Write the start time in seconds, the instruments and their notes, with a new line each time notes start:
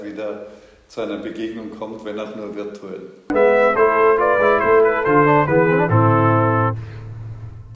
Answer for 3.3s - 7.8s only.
3.30 tuba G#3, trombone B3, horn B4, trumpet E5
3.75 tuba A3, trombone E4, horn A4, trumpet C5
4.17 trombone F4, horn B4, trumpet D5
4.38 tuba G#3, trombone E4
4.60 tuba A3, horn A4, trumpet C5
4.84 trumpet B4
5.04 tuba D3, trombone F4, trumpet C5
5.25 trombone D4
5.46 tuba E3, trombone B3, horn G#4, trumpet B4
5.69 trombone C4
5.77 trombone D4
5.89 tuba A2, trombone C4, horn E4, trumpet A4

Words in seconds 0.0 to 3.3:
wieder zu einer Begegnung kommt, wenn auch nur virtuell.